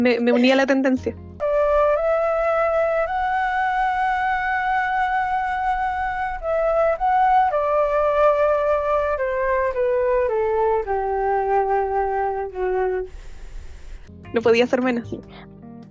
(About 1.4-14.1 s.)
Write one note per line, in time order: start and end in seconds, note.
1.40 1.96 D5
1.96 3.06 E5
3.06 6.39 F#5
6.40 6.96 E5
6.97 7.51 F#5
7.51 9.17 D5
9.17 9.73 C5
9.74 10.28 B4
10.28 10.84 A4
10.85 12.50 G4
12.50 13.06 F#4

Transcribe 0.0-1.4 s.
me, me uní a la tendencia.